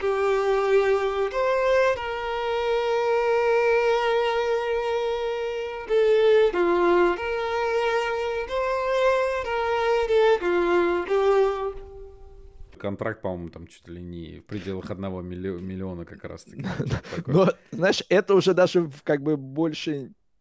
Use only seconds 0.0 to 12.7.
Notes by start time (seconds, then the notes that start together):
0.00 G4
1.31 C5
1.95 A#4
5.88 A4
6.53 F4
7.16 A#4
8.48 C5
9.44 A#4
10.07 A4
10.40 F4
11.07 G4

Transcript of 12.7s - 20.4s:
контракт, по-моему, там чуть ли не в пределах одного миллио- миллиона как раз таки. Такой. Но, знаешь, это уже даже как бы больше